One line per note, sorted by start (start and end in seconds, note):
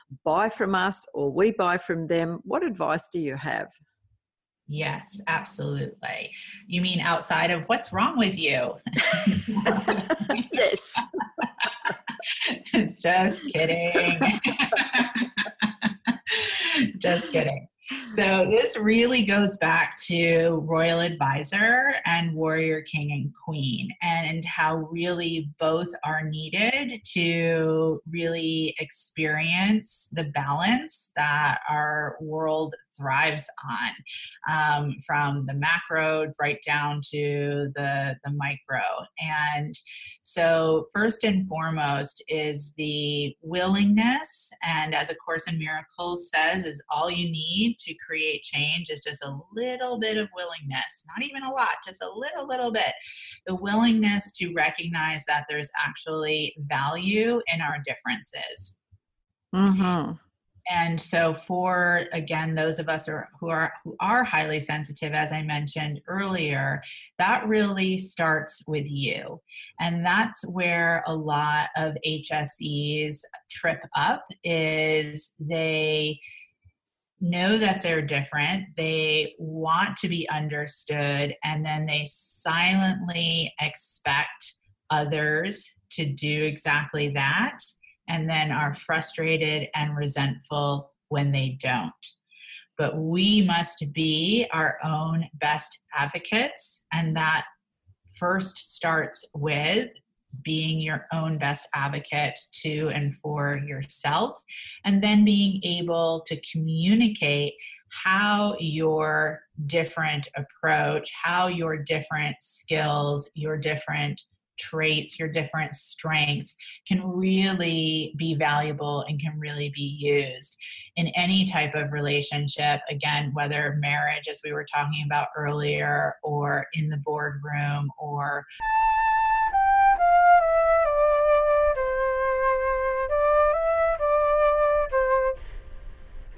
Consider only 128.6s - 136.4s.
128.60 129.50 A5
129.52 129.96 G5
129.98 130.40 F5
130.40 130.85 E5
130.85 131.74 D5
131.75 133.09 C5
133.09 133.53 D5
133.53 133.97 E5
133.99 134.88 D5
134.91 135.36 C5